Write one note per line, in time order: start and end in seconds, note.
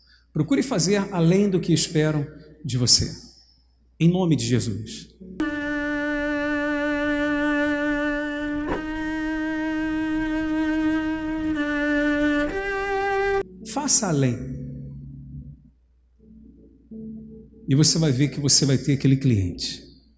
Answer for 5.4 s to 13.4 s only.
5.40 8.68 D4
8.74 11.54 D#4
11.54 12.48 D4
12.50 13.42 G4